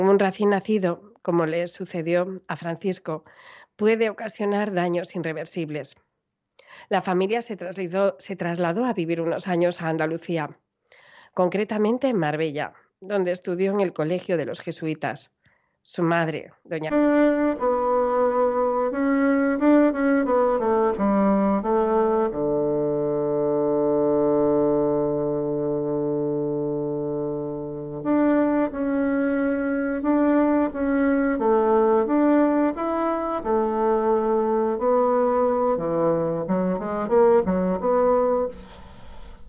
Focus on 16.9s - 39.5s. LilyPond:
\new Staff \with { instrumentName = "bassoon" } { \time 4/4 \tempo 4 = 89 d'4 b2 cis'4 | d'8 cis'8 b8 a8 g4 a4 | d1~ | d1~ |
d8 d'4 cis'2 d'8~ | d'8 cis'4 a4 d'4 e'8~ | e'8 a2 b4. | e4 fis8 gis8 ais8 fis8 b4 | }